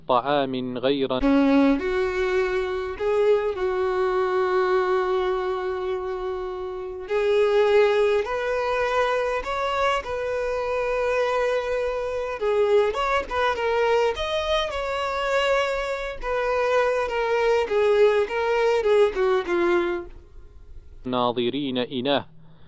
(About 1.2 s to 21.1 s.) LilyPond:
\new Staff \with { instrumentName = "violin" } { \time 4/4 \tempo 4 = 102 cis'4 fis'2 gis'4 | fis'1~ | fis'2 gis'2 | b'2 cis''4 b'4~ |
b'2. gis'4 | cis''8 b'8 ais'4 dis''4 cis''4~ | cis''4. b'4. ais'4 | gis'4 ais'4 gis'8 fis'8 f'4 | }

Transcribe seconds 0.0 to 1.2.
طعام غير